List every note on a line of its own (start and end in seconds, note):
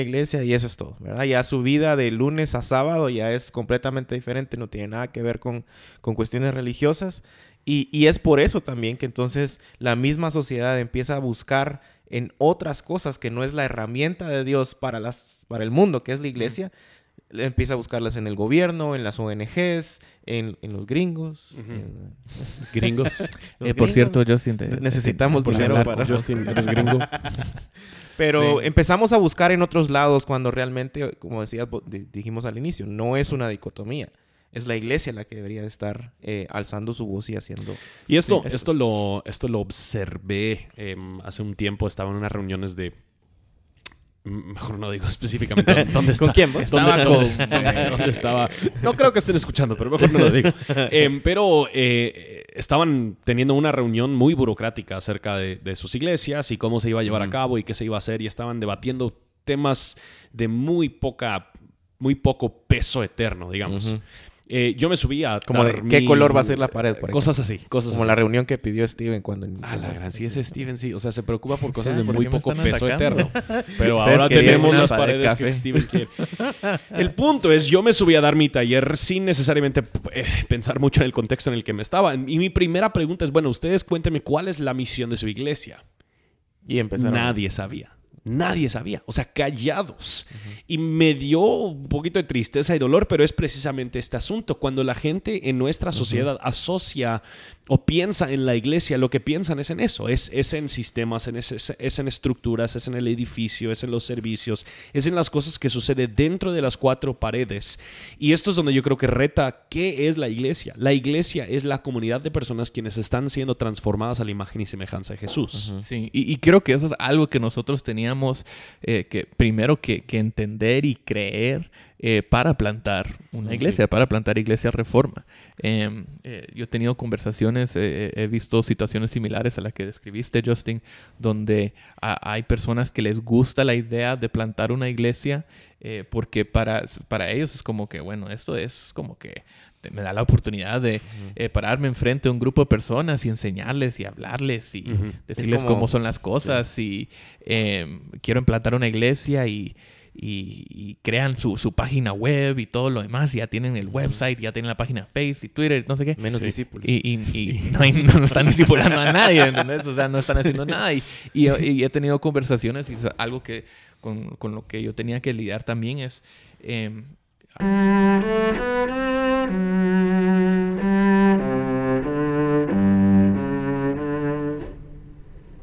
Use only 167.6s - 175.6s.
167.60 168.22 G3
168.22 168.53 A3
168.58 168.88 B3
168.88 169.48 C4
169.48 170.76 F#3
170.80 171.38 G3
171.38 172.02 C3
172.03 172.67 D3
172.71 173.35 G2
173.35 173.96 C#3
173.96 174.60 D3